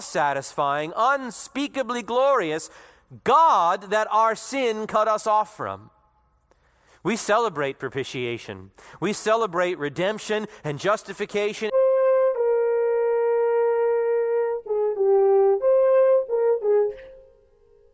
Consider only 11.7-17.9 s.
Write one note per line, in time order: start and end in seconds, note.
11.70 12.35 C5
12.35 14.63 A#4
14.65 14.95 G#4
14.95 15.60 G4
15.60 16.25 C5
16.28 16.61 A#4
16.61 16.94 G#4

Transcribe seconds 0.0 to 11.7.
satisfying, unspeakably glorious God that our sin cut us off from. We celebrate propitiation. We celebrate redemption and justification